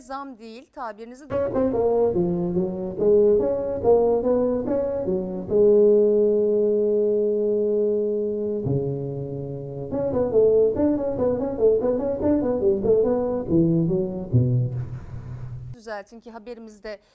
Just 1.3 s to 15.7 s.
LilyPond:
\new Staff \with { instrumentName = "tuba" } { \time 4/4 \tempo 4 = 143 cis'8 c'8 ais4 f4 fis4 | gis4 cis'4 ais4 b4 | cis'4 fis4 gis2~ | gis1~ |
gis4. cis2~ cis8~ | cis8 cis'8 b8 a4 d'8 cis'8 b8 | cis'8 a8 b8 cis'8 d'8 b8 g8 a8 | b4 e4 fis4 b,4 | }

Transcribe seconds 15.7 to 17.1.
düzeltin ki haberimizde